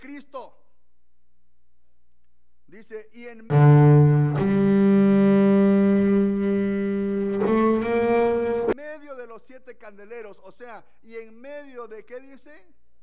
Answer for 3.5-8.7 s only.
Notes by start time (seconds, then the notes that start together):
3.50 D3
4.37 G3
7.46 A3
7.83 A#3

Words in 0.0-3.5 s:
Cristo. Dice, y en